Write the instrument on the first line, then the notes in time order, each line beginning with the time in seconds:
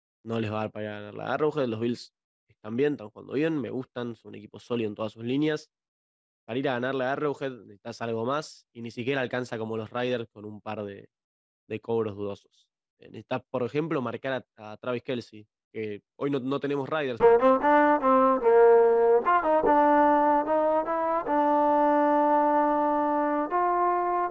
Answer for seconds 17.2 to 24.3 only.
trombone
17.20 A#3
17.39 C4
17.62 D4
18.00 C4
18.41 A#3
19.25 F4
19.43 D#4
19.65 D4
20.45 D#4
20.85 E4
21.27 D4
23.49 F4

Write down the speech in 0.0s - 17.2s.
No les va a dar para ir a ganarle a Arrowhead. Los Bills están bien, están jugando bien, me gustan, son un equipo sólido en todas sus líneas. Para ir a ganarle a Arrowhead necesitas algo más y ni siquiera alcanza como los Riders con un par de, de cobros dudosos. Eh, necesitas, por ejemplo, marcar a, a Travis Kelsey, que hoy no, no, tenemos Riders